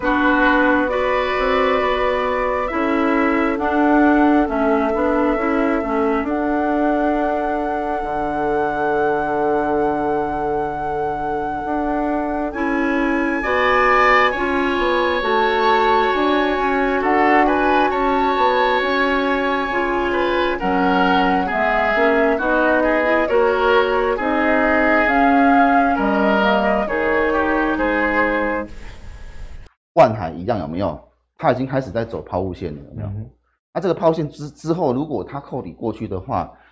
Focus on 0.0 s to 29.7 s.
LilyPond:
<<
  \new Staff \with { instrumentName = "flute" } { \time 4/4 \tempo 4 = 67 b'4 d''2 e''4 | fis''4 e''2 fis''4~ | fis''1~ | fis''2 gis''2~ |
gis''4 a''4 gis''4 fis''8 gis''8 | a''4 gis''2 fis''4 | e''4 dis''4 cis''4 dis''4 | f''4 dis''4 cis''4 c''4 | }
  \new Staff \with { instrumentName = "oboe" } { \time 4/4 fis'4 b'2 a'4~ | a'1~ | a'1~ | a'2. d''4 |
cis''2. a'8 b'8 | cis''2~ cis''8 b'8 ais'4 | gis'4 fis'8 gis'8 ais'4 gis'4~ | gis'4 ais'4 gis'8 g'8 gis'4 | }
  \new Staff \with { instrumentName = "clarinet" } { \time 4/4 d'4 fis'2 e'4 | d'4 cis'8 d'8 e'8 cis'8 d'4~ | d'1~ | d'2 e'4 fis'4 |
f'4 fis'2.~ | fis'2 f'4 cis'4 | b8 cis'8 dis'8. e'16 fis'4 dis'4 | cis'4. ais8 dis'2 | }
  \new Staff \with { instrumentName = "bassoon" } { \time 4/4 b4. c'8 b4 cis'4 | d'4 a8 b8 cis'8 a8 d'4~ | d'4 d2.~ | d4 d'4 cis'4 b4 |
cis'8 b8 a4 d'8 cis'8 d'4 | cis'8 b8 cis'4 cis4 fis4 | gis8 ais8 b4 ais4 c'4 | cis'4 g4 dis4 gis4 | }
>>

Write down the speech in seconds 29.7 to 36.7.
万海一样，有没有？它已经开始在走抛物线了，有没有？那、这个抛物线之之后，如果它扣底过去的话，